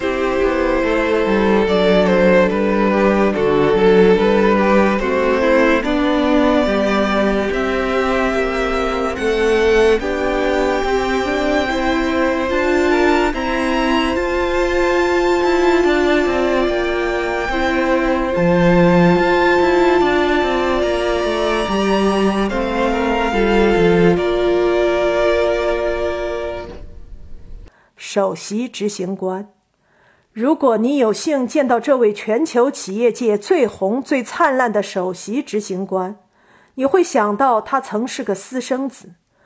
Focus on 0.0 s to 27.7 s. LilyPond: <<
  \new Staff \with { instrumentName = "violin" } { \time 4/4 \tempo 4 = 72 c''2 d''8 c''8 b'4 | a'4 b'4 c''4 d''4~ | d''4 e''2 fis''4 | g''2. a''4 |
ais''4 a''2. | g''2 a''2~ | a''4 ais''2 f''4~ | f''4 d''2. | }
  \new Staff \with { instrumentName = "violin" } { \time 4/4 g'4 a'2~ a'8 g'8 | fis'8 a'4 g'8 fis'8 e'8 d'4 | g'2. a'4 | g'2 c''4. ais'8 |
c''2. d''4~ | d''4 c''2. | d''2. c''8 ais'8 | a'4 ais'2. | }
  \new Staff \with { instrumentName = "viola" } { \time 4/4 e'2 d'2~ | d'2 c'4 b4~ | b4 c'2. | d'4 c'8 d'8 e'4 f'4 |
c'4 f'2.~ | f'4 e'4 f'2~ | f'2 g'4 c'4 | f'1 | }
  \new Staff \with { instrumentName = "cello" } { \time 4/4 c'8 b8 a8 g8 fis4 g4 | d8 fis8 g4 a4 b4 | g4 c'4 ais4 a4 | b4 c'2 d'4 |
e'4 f'4. e'8 d'8 c'8 | ais4 c'4 f4 f'8 e'8 | d'8 c'8 ais8 a8 g4 a4 | g8 f8 ais2. | }
>>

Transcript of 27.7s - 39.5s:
首席执行官。如果你有幸见到这位全球企业界最红、最灿烂的首席执行官，你会想到他曾是个私生子。